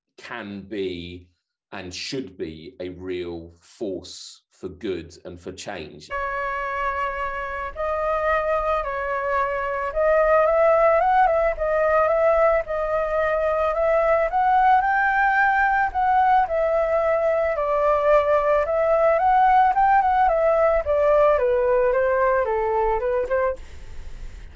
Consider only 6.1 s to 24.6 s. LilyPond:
\new Staff \with { instrumentName = "flute" } { \time 4/4 \tempo 4 = 110 cis''2. dis''4~ | dis''4 cis''2 dis''4 | e''4 fis''8 e''8 dis''4 e''4 | dis''2 e''4 fis''4 |
g''2 fis''4 e''4~ | e''4 d''2 e''4 | fis''4 g''8 fis''8 e''4 d''4 | b'4 c''4 a'4 b'8 c''8 | }